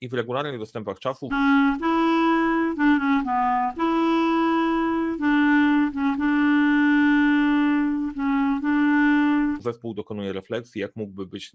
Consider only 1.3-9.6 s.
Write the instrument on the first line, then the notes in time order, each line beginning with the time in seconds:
clarinet
1.30 C#4
1.79 E4
2.76 D4
2.98 C#4
3.23 B3
3.76 E4
5.18 D4
5.91 C#4
6.17 D4
8.13 C#4
8.60 D4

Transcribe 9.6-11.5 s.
zespół dokonuje refleksji, jak mógłby być